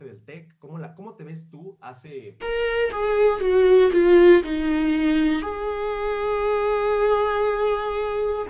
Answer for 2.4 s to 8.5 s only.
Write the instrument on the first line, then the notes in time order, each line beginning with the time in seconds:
viola
2.41 A#4
2.90 G#4
3.40 F#4
3.92 F4
4.43 D#4
5.41 G#4